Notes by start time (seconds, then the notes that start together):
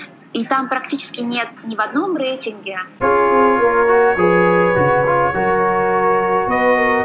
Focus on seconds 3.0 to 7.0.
3.00 C#4 F4 G#4 C#5
3.29 C4
3.58 A#3 A#4
3.87 F#4
4.16 F3 G#4 B4
4.75 C#3 F#4
5.06 F4
5.33 F#3 F#4 A#4
6.47 B3 B4 D#5
6.76 A#4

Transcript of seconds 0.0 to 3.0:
И там практически нет ни в одном рейтинге